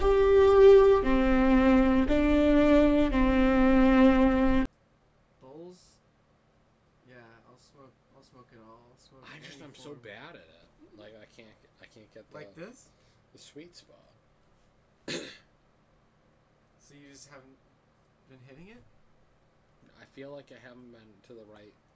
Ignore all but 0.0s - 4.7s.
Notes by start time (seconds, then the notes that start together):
0.00 G4
1.03 C4
2.08 D4
3.10 C4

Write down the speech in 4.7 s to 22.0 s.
Bowls. Yeah, I'll smoke. I'll smoke it all. I'll smoke. I just any I'm so form. bad at it. Like I can't I can't get the Like this. the sweet spot. So you just haven't been hitting it? I feel like I haven't been to the right